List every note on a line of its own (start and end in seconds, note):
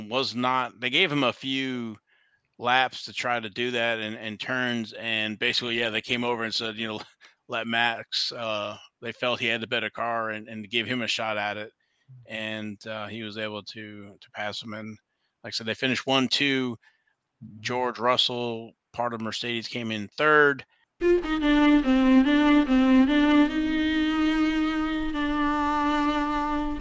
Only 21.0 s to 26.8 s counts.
21.01 21.22 F4
21.24 21.41 D#4
21.41 21.82 D4
21.83 22.24 C4
22.24 22.66 D4
22.66 23.07 C4
23.07 23.49 D4
23.49 25.13 D#4
25.13 26.79 D4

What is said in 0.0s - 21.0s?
Was not. They gave him a few laps to try to do that and, and turns, and basically, yeah, they came over and said, you know, let Max. Uh, they felt he had the better car and, and give him a shot at it and uh, he was able to to pass him. And like I said, they finished one two. George Russell, part of Mercedes, came in third,